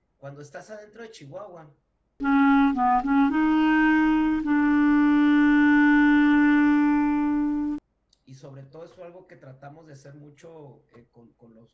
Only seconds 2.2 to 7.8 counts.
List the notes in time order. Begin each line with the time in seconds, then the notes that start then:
2.20 C#4
2.73 B3
3.03 C#4
3.30 D#4
4.43 D4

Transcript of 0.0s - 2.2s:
cuando estás adentro de Chihuahua